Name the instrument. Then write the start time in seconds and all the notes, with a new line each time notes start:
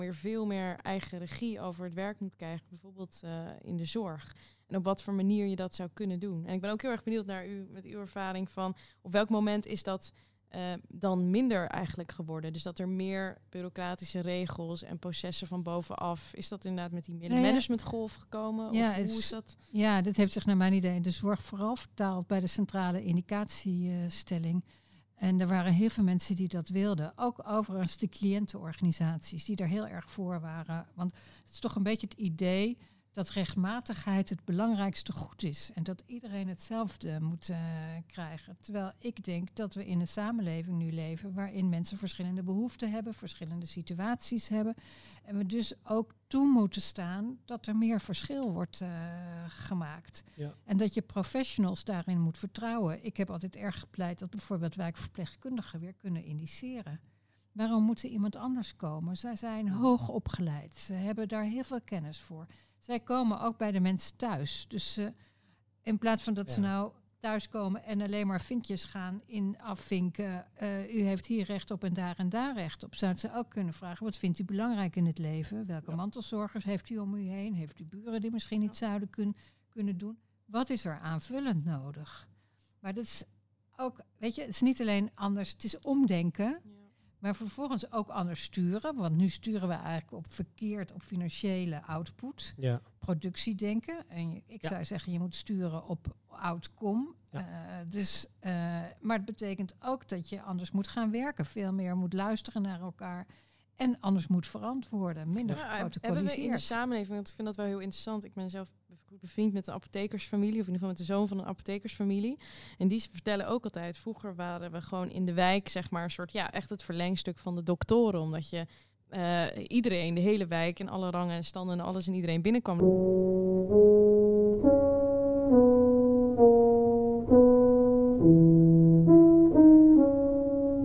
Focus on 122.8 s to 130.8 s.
tuba
122.80 F#3
123.69 G#3
124.63 C#4
125.50 B3
126.37 A#3
127.29 B3
128.20 E3
129.06 E4
129.54 D#4
129.95 C#4